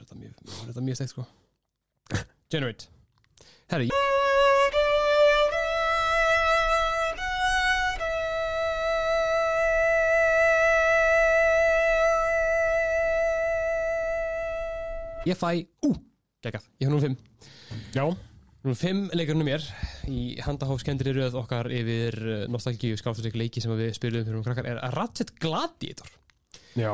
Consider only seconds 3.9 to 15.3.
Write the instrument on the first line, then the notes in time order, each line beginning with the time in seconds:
violin
3.90 C#5
4.72 D5
5.51 E5
7.17 F#5
7.99 E5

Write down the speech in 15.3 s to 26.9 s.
ég fæ, ú, geggjað. Ég fæ nummer 5 já, Númer 5 leikurinn mér í handahófskendri röð okkar yfir uh, nostalgíu skáftursleik leiki sem við spilum fyrir um krakkar er Ratchet Gladiator. Já,